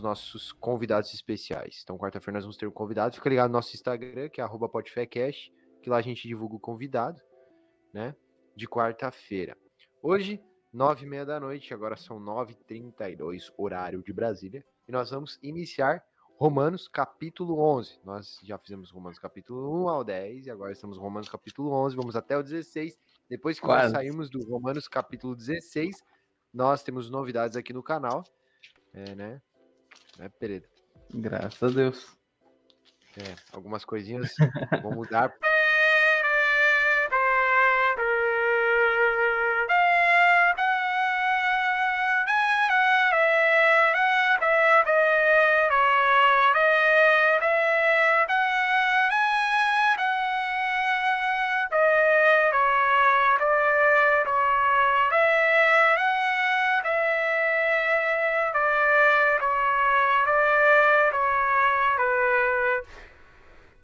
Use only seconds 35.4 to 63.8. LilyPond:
\new Staff \with { instrumentName = "trumpet" } { \time 4/4 \tempo 4 = 70 dis''4 d''4 c''4 ais'4~ | ais'4 f''4 fis''2 | gis''8 fis''8 e''4 fis''8 e''8 dis''4 | cis''4 dis''4 e''4 fis''4 |
gis''4 fis''2 dis''4 | cis''4 d''4 cis''4 e''4 | fis''4 e''2 d''4 | cis''4 d''4 cis''4 b'4 | }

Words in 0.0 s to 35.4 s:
nossos convidados especiais. Então, quarta-feira nós vamos ter um convidado. Fica ligado no nosso Instagram, que é podfecast, que lá a gente divulga o convidado, né? De quarta-feira. Hoje, nove e meia da noite, agora são nove e trinta e dois, horário de Brasília, e nós vamos iniciar Romanos capítulo 11. Nós já fizemos Romanos capítulo 1 ao 10 e agora estamos no Romanos capítulo 11, vamos até o 16. Depois que Quase. nós saímos do Romanos capítulo 16, nós temos novidades aqui no canal. É, né? Né, Pereira? Graças a Deus. É, algumas coisinhas vão mudar